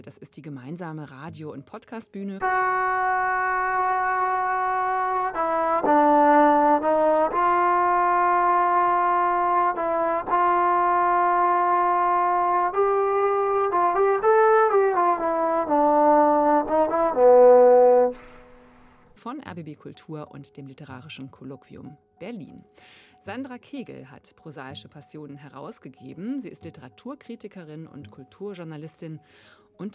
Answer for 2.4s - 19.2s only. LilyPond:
\new Staff \with { instrumentName = "trombone" } { \time 4/4 \tempo 4 = 122 fis'1~ | fis'2 e'4 d'4~ | d'4 dis'4 f'2~ | f'2. e'4 |
f'1~ | f'4 g'2 f'8 g'8 | a'4 g'8 f'8 e'4 d'4~ | d'4 dis'8 e'8 b2 | }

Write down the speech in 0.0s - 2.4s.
das ist die gemeinsame Radio- und Podcastbühne